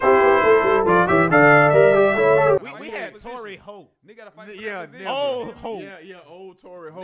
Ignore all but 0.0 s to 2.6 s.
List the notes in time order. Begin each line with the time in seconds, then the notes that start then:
0.00 C4 E4 G4 C5
0.21 B3
0.42 A3 A4
0.62 G3
0.85 F3 F4 D5
1.07 E3 G4 C#5 E5
1.29 D3 A4 D5 F5
1.69 G3 A#4 E5
1.94 G4
2.15 A3 E4 C#5
2.36 A4
2.47 G4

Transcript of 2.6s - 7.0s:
We, we had Tory Hope. Nigga got to fight for yeah, that position. Old Hope. Yeah, yeah, old Tory Hope.